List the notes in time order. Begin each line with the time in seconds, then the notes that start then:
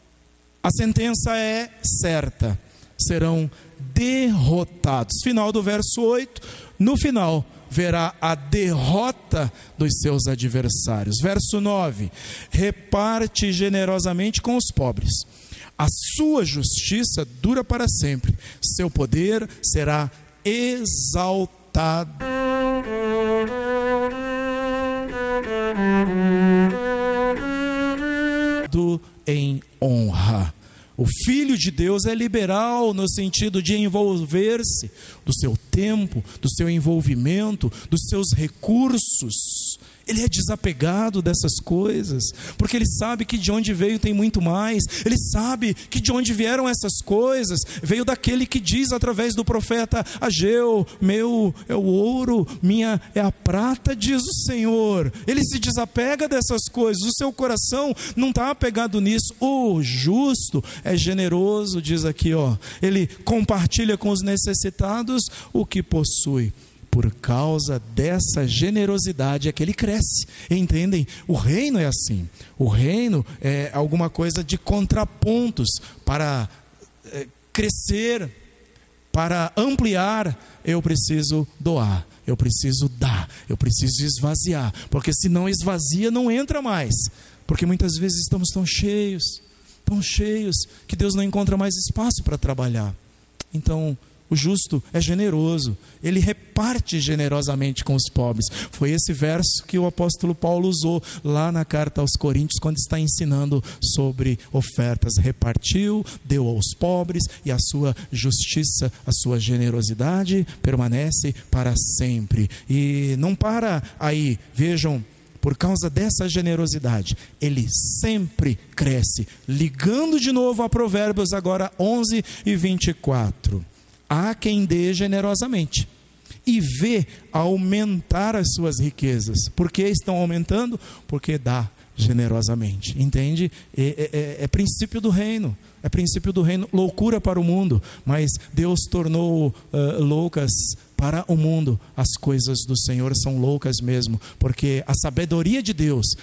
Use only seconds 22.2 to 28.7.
22.20 C4
22.85 A3
23.48 B3
24.11 C4
25.11 B3
25.45 A3
25.75 G3
26.06 F#3
26.70 B3
27.39 C#4
27.98 D4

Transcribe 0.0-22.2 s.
a sentença é certa, serão derrotados. Final do verso 8, no final verá a derrota dos seus adversários. Verso 9: reparte generosamente com os pobres. A sua justiça dura para sempre, seu poder será exaltado